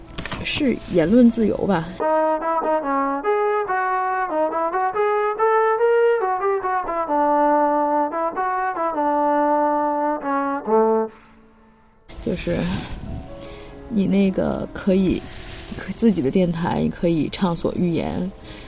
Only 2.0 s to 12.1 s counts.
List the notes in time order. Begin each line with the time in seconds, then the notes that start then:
2.00 D#4
2.41 E4
2.63 D#4
2.82 C#4
3.23 G#4
3.67 F#4
4.30 D#4
4.51 E4
4.72 F#4
4.93 G#4
5.38 A4
5.79 A#4
6.20 F#4
6.40 G4
6.62 F#4
6.86 E4
7.07 D4
8.11 E4
8.36 F#4
8.75 E4
8.94 D4
10.21 C#4
10.66 A3